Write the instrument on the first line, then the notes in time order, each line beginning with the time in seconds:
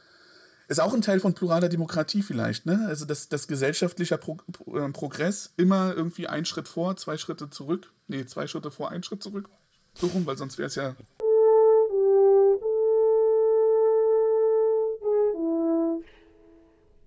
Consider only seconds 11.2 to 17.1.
horn
11.20 A4
11.89 G4
12.61 A4
15.01 G#4
15.33 E4